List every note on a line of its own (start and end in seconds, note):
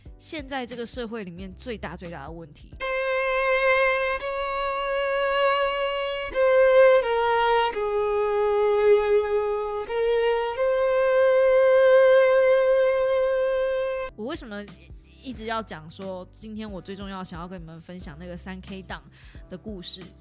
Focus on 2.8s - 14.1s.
2.80 4.19 C5
4.19 6.31 C#5
6.33 7.02 C5
7.02 7.73 A#4
7.73 9.85 G#4
9.87 10.56 A#4
10.56 14.09 C5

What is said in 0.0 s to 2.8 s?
现在这个社会里面最大最大的问题。